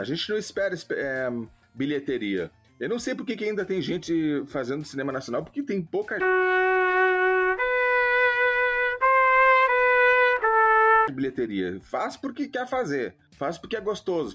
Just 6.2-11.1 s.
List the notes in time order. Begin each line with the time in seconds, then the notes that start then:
6.20 F#4
7.58 B4
9.01 C5
9.68 B4
10.42 A4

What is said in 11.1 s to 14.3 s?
bilheteria. Faz porque quer fazer. Faz porque é gostoso.